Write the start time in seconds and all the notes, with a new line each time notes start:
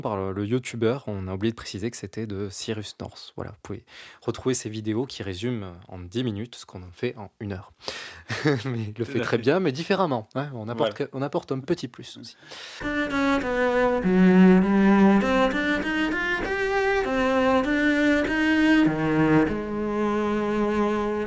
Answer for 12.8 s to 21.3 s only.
12.82 D4
13.10 C#4
13.41 B3
14.03 F#3
14.62 G3
15.21 C4
15.51 D4
15.82 D#4
16.12 F4
16.45 G4
17.04 C4
17.64 D4
18.27 D#4
18.86 D#3
19.48 G#3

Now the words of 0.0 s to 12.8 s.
par le, le youtubeur. On a oublié de préciser que c'était de Cyrus North. Voilà, vous pouvez retrouver ces vidéos qui résument en 10 minutes ce qu'on en fait en une heure. mais il le fait très bien, mais différemment. hein. On, apporte, Voilà. on apporte un petit plus aussi.